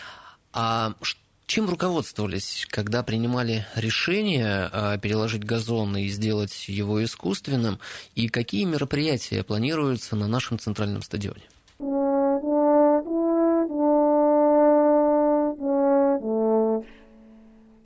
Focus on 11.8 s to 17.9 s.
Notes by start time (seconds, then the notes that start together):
11.80 C#4
12.41 D4
13.05 E4
13.68 D4
15.57 C#4
16.20 A3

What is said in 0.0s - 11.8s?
А Чем руководствовались, когда принимали решение а, переложить газон и сделать его искусственным, и какие мероприятия планируются на нашем центральном стадионе?